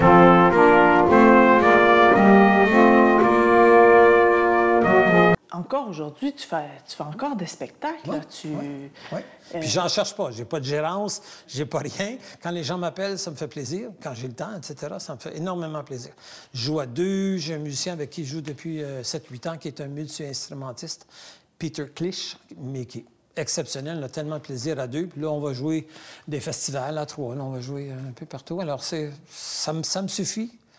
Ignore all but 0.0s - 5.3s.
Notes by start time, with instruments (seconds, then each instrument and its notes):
0.00 double bass F3, saxophone C4 F4, trumpet A4
0.51 double bass A#3, saxophone D4, trumpet A#4
1.07 double bass A3, saxophone C4, trumpet C5
1.57 double bass G#3, saxophone A#3, trumpet D5
2.14 double bass G3, saxophone G4, trumpet D#5
2.65 double bass A3, saxophone C4 F4
3.21 saxophone A#3, double bass A#3, trumpet D5
4.83 double bass F#3, saxophone F#4, trumpet D#5
5.08 double bass F3, saxophone G#4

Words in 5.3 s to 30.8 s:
Encore aujourd'hui, tu fais, tu fais encore des spectacles. là, tu... Oui. Euh, puis j'en cherche pas. J'ai pas de gérance, j'ai pas rien. Quand les gens m'appellent, ça me fait plaisir. Quand j'ai le temps, etc., ça me fait énormément plaisir. Je joue à deux. J'ai un musicien avec qui je joue depuis 7-8 euh, ans qui est un multi-instrumentiste, Peter Clich, mais qui exceptionnel. On a tellement de plaisir à deux. Puis là, on va jouer des festivals à trois. Là, on va jouer un peu partout. Alors, c'est, ça, me, ça me suffit.